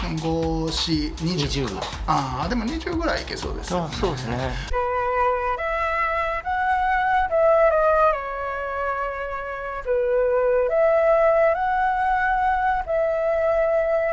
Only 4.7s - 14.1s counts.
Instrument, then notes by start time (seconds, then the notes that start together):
flute
4.71 B4
5.57 E5
6.43 F#5
7.29 E5
7.70 D#5
8.12 C#5
9.85 B4
10.69 E5
11.54 F#5
12.86 E5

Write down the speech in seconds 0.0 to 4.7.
5420 20ああでも20ぐらいいけそうですよあそうですね。